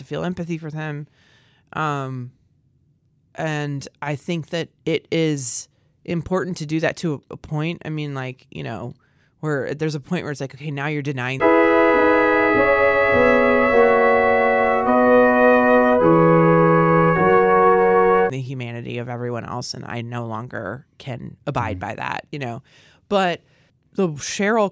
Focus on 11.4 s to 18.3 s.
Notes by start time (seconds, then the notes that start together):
11.40 E4 G#4 B4 E5
11.96 D#4
12.55 C#4 C#5
13.13 B3
13.70 A#3 F#4
14.85 B3 B4 D#5
15.99 E3 G#4 C#5
17.15 F#3 F#4 A#4